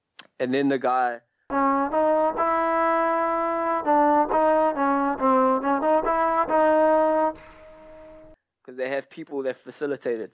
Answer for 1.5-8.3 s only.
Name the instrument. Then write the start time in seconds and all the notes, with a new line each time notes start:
trombone
1.50 C#4
1.91 D#4
2.37 E4
3.84 D4
4.32 D#4
4.75 C#4
5.19 C4
5.61 C#4
5.81 D#4
6.05 E4
6.48 D#4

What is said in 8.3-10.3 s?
because they have people that facilitate it.